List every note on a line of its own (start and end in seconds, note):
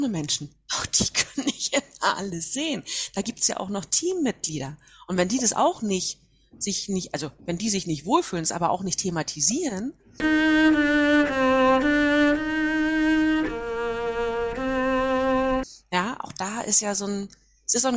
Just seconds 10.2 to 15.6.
10.20 10.73 D#4
10.73 11.28 D4
11.28 11.82 C4
11.82 12.35 D4
12.35 13.44 D#4
13.47 14.56 A#3
14.56 15.63 C4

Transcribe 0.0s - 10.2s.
nur Menschen. Auch die können nicht immer alles sehen. Da gibt's ja auch noch Teammitglieder. Und wenn die das auch nicht sich nicht, also wenn die sich nicht wohlfühlen, es aber auch nicht thematisieren,